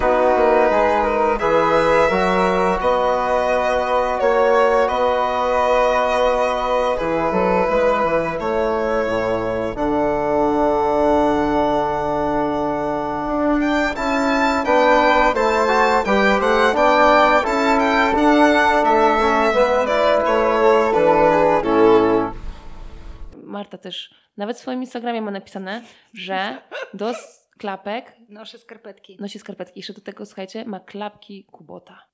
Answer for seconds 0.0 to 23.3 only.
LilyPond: <<
  \new Staff \with { instrumentName = "violin" } { \time 4/4 \tempo 4 = 86 b'2 e''2 | dis''2 cis''4 dis''4~ | dis''2 b'2 | cis''2 fis''2~ |
fis''2.~ fis''8 g''8 | a''4 g''4 a''4 g''8 fis''8 | g''4 a''8 g''8 fis''4 e''4~ | e''8 d''8 cis''4 b'4 a'4 | }
  \new Staff \with { instrumentName = "flute" } { \time 4/4 fis'4 gis'8 ais'8 b'4 ais'4 | b'2 cis''4 b'4~ | b'2 gis'8 a'8 b'4 | a'1~ |
a'1~ | a'4 b'4 c''4 b'8 c''8 | d''4 a'2. | b'4. a'4 gis'8 e'4 | }
  \new Staff \with { instrumentName = "trombone" } { \time 4/4 dis'2 gis'4 fis'4~ | fis'1~ | fis'2 e'2~ | e'2 d'2~ |
d'1 | e'4 d'4 e'8 fis'8 g'4 | d'4 e'4 d'4. cis'8 | b8 e'4. d'4 cis'4 | }
  \new Staff \with { instrumentName = "bassoon" } { \time 4/4 b8 ais8 gis4 e4 fis4 | b2 ais4 b4~ | b2 e8 fis8 gis8 e8 | a4 a,4 d2~ |
d2. d'4 | cis'4 b4 a4 g8 a8 | b4 cis'4 d'4 a4 | gis4 a4 e4 a,4 | }
>>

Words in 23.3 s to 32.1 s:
Marta też, nawet w swoim Instagramie ma napisane, że do klapek noszę skarpetki. Nosi skarpetki. Jeszcze do tego, słuchajcie, ma klapki Kubota.